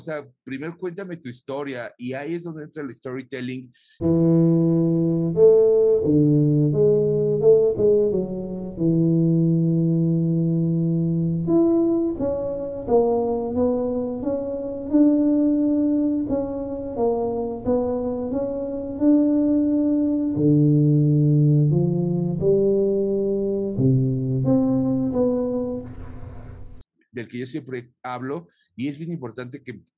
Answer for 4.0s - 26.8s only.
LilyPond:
\new Staff \with { instrumentName = "tuba" } { \time 4/4 \tempo 4 = 88 e2 a4 d4 | gis4 a8 gis8 fis4 e4~ | e2. e'4 | cis'4 ais4 b4 cis'4 |
d'2 cis'4 ais4 | b4 cis'4 d'2 | d2 f4 g4~ | g4 c4 c'4 b4 | }